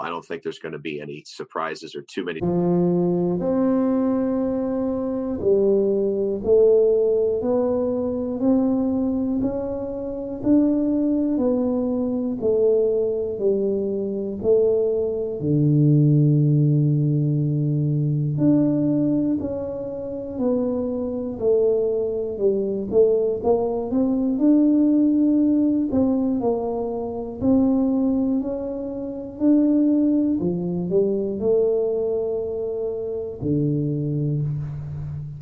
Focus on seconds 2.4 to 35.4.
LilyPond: \new Staff \with { instrumentName = "tuba" } { \time 4/4 \tempo 4 = 60 f4 c'2 g4 | a4 b4 c'4 cis'4 | d'4 b4 a4 g4 | a4 d2. |
d'4 cis'4 b4 a4 | g8 a8 ais8 c'8 d'4. c'8 | ais4 c'4 cis'4 d'4 | f8 g8 a2 d4 | }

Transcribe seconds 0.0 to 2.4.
I don't think there's going to be any surprises or too many